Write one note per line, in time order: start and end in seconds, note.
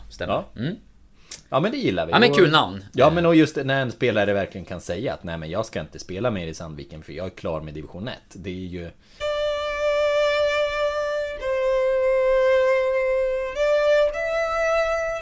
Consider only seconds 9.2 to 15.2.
9.20 11.37 D5
11.40 13.55 C5
13.55 14.09 D5
14.13 15.21 E5